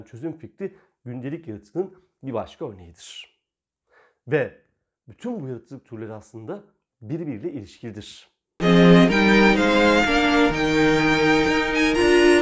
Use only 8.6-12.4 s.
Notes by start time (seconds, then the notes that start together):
8.60 F3 C4 G#4 D#5
9.08 G3 D#4 A#4 G5
9.55 G#3 C5 F5
10.05 A#3 D4 A#4
10.49 D#3 D#4 G5
11.47 D#4
11.74 G#5
11.94 F4 A#5
12.00 D4